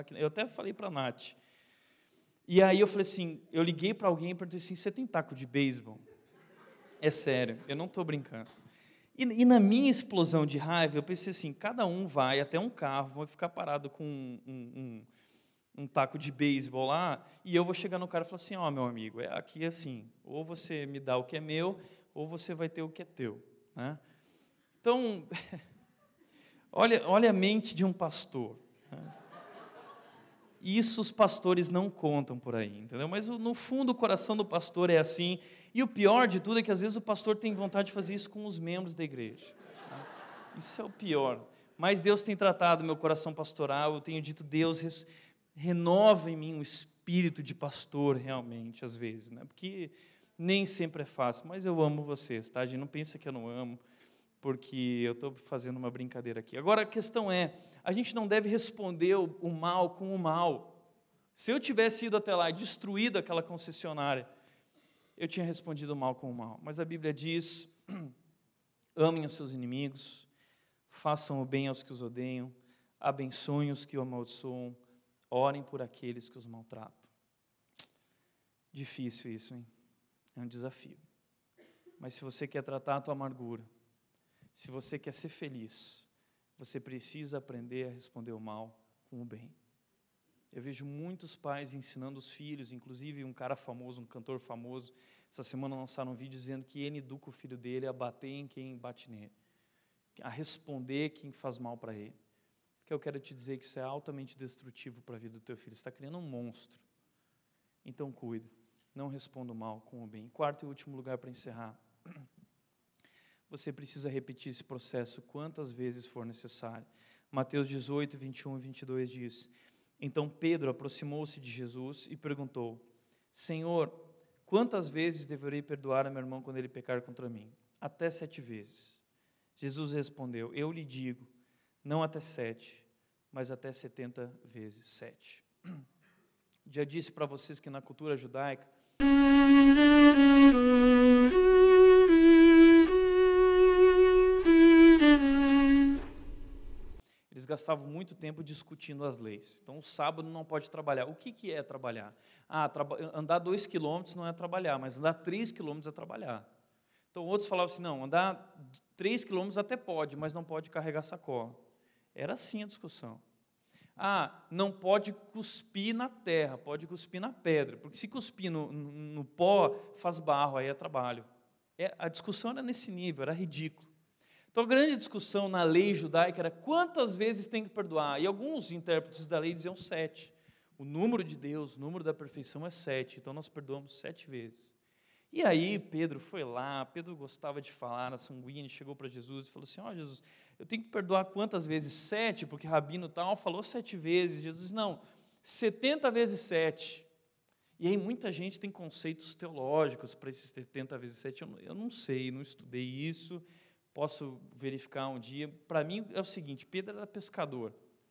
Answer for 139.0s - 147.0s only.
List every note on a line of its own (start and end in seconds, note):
139.00 139.75 C#4
139.75 140.14 D4
140.14 140.52 C#4
140.52 141.30 B3
141.31 142.08 F#4
142.08 142.86 E4
142.87 144.43 F#4
144.45 145.00 E4
145.00 145.18 D4
145.18 145.96 C#4